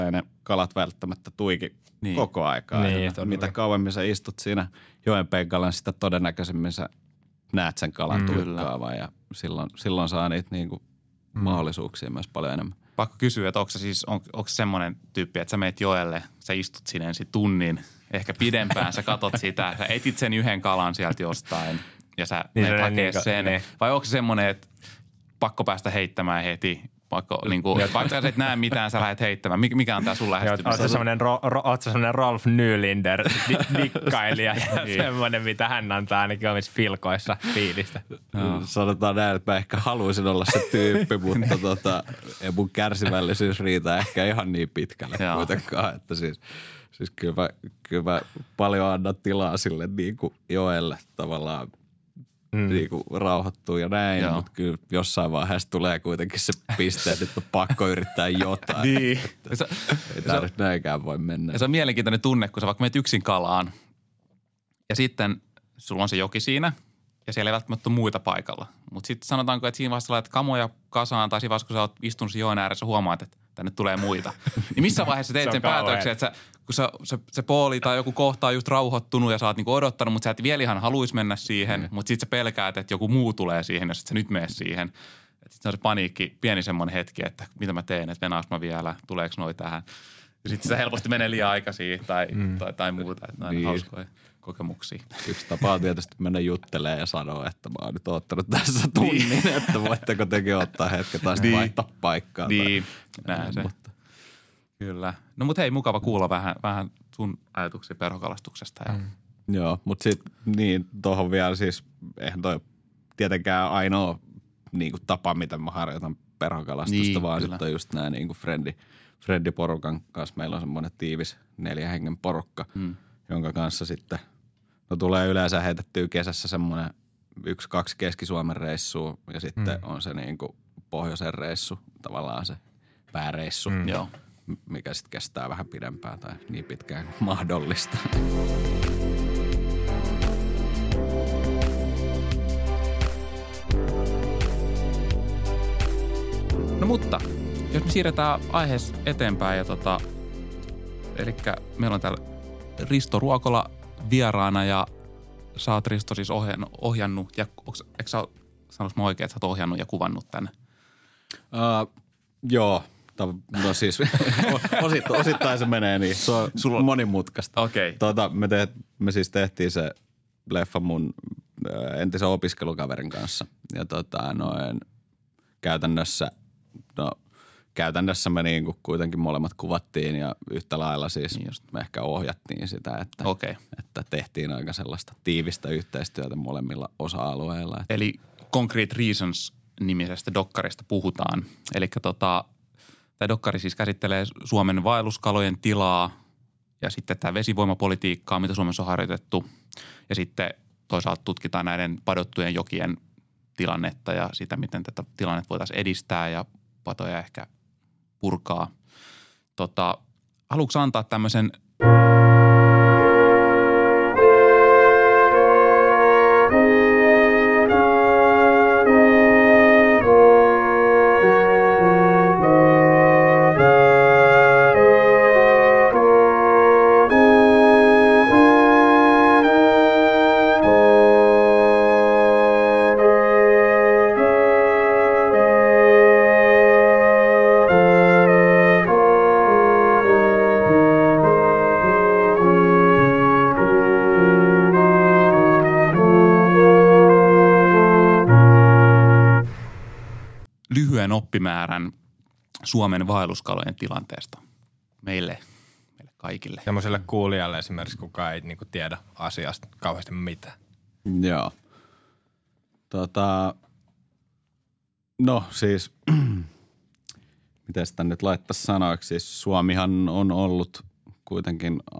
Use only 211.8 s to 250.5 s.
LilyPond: <<
  \new Staff \with { instrumentName = "trumpet" } { \time 4/4 \tempo 4 = 51 ais'2 c''4 cis''4 | dis''4 f''4 dis''4 cis''4~ | cis''4 dis''4 f''4 dis''4 | cis''4 gis''2 g''4 |
gis''2 dis''4 e''4 | dis''2 f''8 dis''8 cis''4~ | cis''4 c''4 cis''4 ais'4 | c''8 cis''16 dis''16 cis''4 c''4 ais'4 | }
  \new Staff \with { instrumentName = "horn" } { \time 4/4 f'2 c''4. ais'8 | gis'2. ais'4~ | ais'4 c''4 cis''4 c''4 | ais'4 gis'4 ais'2 |
c''2. cis''4 | c''2. ais'4~ | ais'4. gis'4. fis'4~ | fis'4 f'2. | }
  \new Staff \with { instrumentName = "trombone" } { \time 4/4 cis'2 f'2 | dis'4 cis'4 dis'4 f'4 | fis'2 gis'4. fis'8 | f'4 dis'4 f'4 dis'4~ |
dis'2 gis'2~ | gis'2 a'4 f'4 | dis'2 cis'2 | dis'4 a8 ais4 a8 cis'4 | }
  \new Staff \with { instrumentName = "tuba" } { \time 4/4 ais,4 ais4 a4 ais4 | c'4 cis'4 c'4 ais4 | fis8 f8 dis4 cis4 gis4 | ais4 c'4 d'4 dis'4 |
gis2. cis'4 | gis2 f4 ais8 gis8 | g8 dis8 gis8 fis8 f8 cis8 fis8 f8~ | f8 dis8 f2 ais,4 | }
>>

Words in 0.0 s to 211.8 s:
ei ne kalat välttämättä tuiki niin. koko aikaa. Niin, mitä kauemmin sä istut siinä joen penkalla, niin sitä todennäköisemmin sä näet sen kalan mm, tuikkaavan ja silloin, silloin saa niitä niinku mm. mahdollisuuksia myös paljon enemmän. Pakko kysyä, että onko se siis, on, onko semmoinen tyyppi, että sä meet joelle, sä istut sinne ensin tunnin, ehkä pidempään, sä katot sitä, sä etit sen yhden kalan sieltä jostain ja sä niin menet hakee niin, sen. Niin. Vai onko se semmoinen, että pakko päästä heittämään heti vaikka, niin kuin, vaikka sä et näe mitään, sä lähdet heittämään. Mikä on tämä sun lähestymistä? Oletko semmoinen, ro, ro, semmoinen Rolf Nylinder dikkailija ja niin. semmoinen, mitä hän antaa ainakin omissa filkoissa fiilistä. No. Sanotaan näin, että mä ehkä haluaisin olla se tyyppi, mutta tota, mun kärsivällisyys riitä ehkä ihan niin pitkälle Joo. kuitenkaan. Että siis, siis kyllä, mä, kyllä mä paljon annan tilaa sille niin kuin Joelle tavallaan– mm. niin kuin rauhoittuu ja näin, Joo. mutta kyllä jossain vaiheessa tulee kuitenkin se piste, että on pakko yrittää jotain. niin. Että, ei tämä näinkään voi mennä. Ja se on mielenkiintoinen tunne, kun sä vaikka menet yksin kalaan ja sitten sulla on se joki siinä ja siellä ei välttämättä ole muita paikalla. Mutta sitten sanotaanko, että siinä vaiheessa laitat kamoja kasaan tai siinä vaiheessa, kun sä oot istunut joen ääressä, huomaat, että tänne tulee muita. Niin missä vaiheessa teet sen päätöksen, että sä, kun sä, se, se pooli tai joku kohta on just rauhoittunut ja sä oot niinku odottanut, mutta sä et vielä ihan haluaisi mennä siihen, mm. mutta sitten sä pelkäät, että joku muu tulee siihen, jos et sä nyt mene siihen. Sitten se on se paniikki, pieni semmoinen hetki, että mitä mä teen, että venaas mä vielä, tuleeko noi tähän. Ja sitten se helposti menee liian aikaisin tai, mm. tai, tai muuta, että niin. hauskoja kokemuksia. Yksi tapa on tietysti mennä juttelemaan ja sanoa, että mä oon nyt ottanut tässä tunnin, niin. että voitteko tekin ottaa hetken tai sitten niin. vaihtaa paikkaa. Niin, tai, näin se. Mutta. Kyllä. No mutta hei, mukava kuulla vähän, vähän sun ajatuksia perhokalastuksesta. Ja. Mm. Joo, mutta sitten niin, tuohon vielä siis, eihän toi tietenkään ainoa niin kuin tapa, miten mä harjoitan perhokalastusta, niin, vaan sitten on just nämä niin kuin frendi, Freddy-porukan kanssa. Meillä on semmoinen tiivis neljä hengen porukka, mm. jonka kanssa sitten– No tulee yleensä heitettyä kesässä semmoinen yksi, kaksi Keski-Suomen reissua ja sitten mm. on se niin kuin pohjoisen reissu, tavallaan se pääreissu, mm. Joo. mikä sitten kestää vähän pidempään tai niin pitkään kuin mahdollista. No mutta, jos me siirretään aiheessa eteenpäin ja tota, eli meillä on täällä Risto Ruokola vieraana ja sä oot Risto siis ohjannut, ohjannut ja onks, eikö sä sanois mä oikein, että sä oot ohjannut ja kuvannut tänne? Uh, joo, no siis osittain, osittain se menee niin. Se on Sulla on... monimutkaista. Okay. Tuota, me, te, me siis tehtiin se leffa mun entisen opiskelukaverin kanssa. Ja tota, noin, käytännössä, no käytännössä me niin kuin kuitenkin molemmat kuvattiin ja yhtä lailla siis niin just. me ehkä ohjattiin sitä, että, okay. että tehtiin aika sellaista tiivistä yhteistyötä molemmilla osa-alueilla. Eli Concrete Reasons nimisestä dokkarista puhutaan. Eli tota, tämä dokkari siis käsittelee Suomen vaelluskalojen tilaa ja sitten tämä vesivoimapolitiikkaa, mitä Suomessa on harjoitettu. Ja sitten toisaalta tutkitaan näiden padottujen jokien tilannetta ja sitä, miten tätä tilannetta voitaisiin edistää ja patoja ehkä purkaa. Tota, haluatko antaa tämmöisen